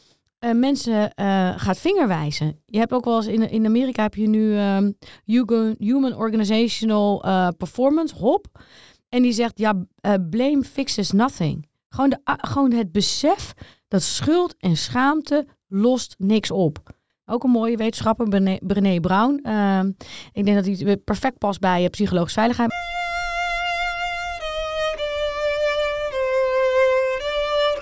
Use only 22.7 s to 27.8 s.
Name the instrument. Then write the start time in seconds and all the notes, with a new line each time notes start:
violin
22.70 F5
24.39 D#5
24.97 D5
26.11 C5
27.20 D5